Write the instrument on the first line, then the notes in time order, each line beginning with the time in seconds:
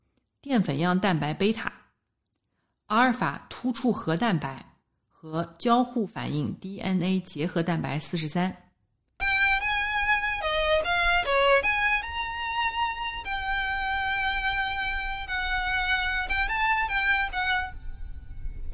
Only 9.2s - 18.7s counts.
violin
9.20 G5
9.60 G#5
10.41 D#5
10.84 F5
11.25 C#5
11.63 G#5
12.02 A#5
13.24 G5
15.27 F#5
16.29 G5
16.48 A5
16.88 G5
17.32 F#5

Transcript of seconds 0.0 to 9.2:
淀粉样蛋白贝塔、阿尔法突触核蛋白和交互反应 DNA 结合蛋白四十三，